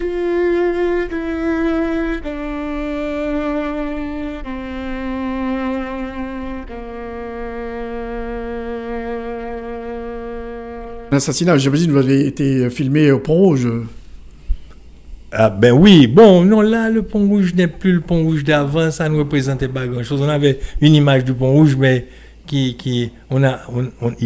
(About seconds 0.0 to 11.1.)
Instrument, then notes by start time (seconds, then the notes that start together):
viola
0.00 F4
1.10 E4
2.23 D4
4.43 C4
6.69 A#3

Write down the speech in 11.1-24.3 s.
assassinat, j'imagine que vous avez été filmé au Pont Rouge. Ah ben oui, bon, non, là, le pont rouge n'est plus le pont rouge d'avant, ça ne représentait pas grand-chose. On avait une image du pont rouge, mais qui, qui on a, il,